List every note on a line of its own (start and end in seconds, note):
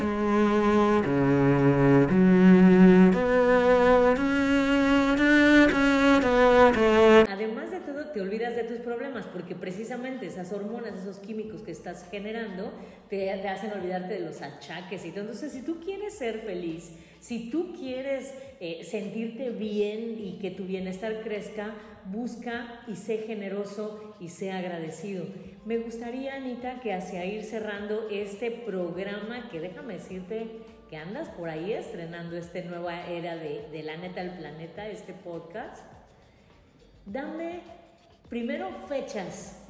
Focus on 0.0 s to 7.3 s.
0.00 1.03 G#3
1.04 2.08 C#3
2.09 3.13 F#3
3.13 4.16 B3
4.16 5.17 C#4
5.17 5.69 D4
5.71 6.22 C#4
6.22 6.73 B3
6.74 7.26 A3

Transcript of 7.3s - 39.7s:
Además de todo, te olvidas de tus problemas porque precisamente esas hormonas, esos químicos que estás generando, te, hacen olvidarte de los achaques y. Entonces, si tú quieres ser feliz, si tú quieres eh, sentirte bien y que tu bienestar crezca, busca y sé generoso y sé agradecido. Me gustaría, Anita, que hacia ir cerrando este programa, que déjame decirte que andas por ahí estrenando esta nueva era de, de La Neta al Planeta, este podcast, Dame primero fechas.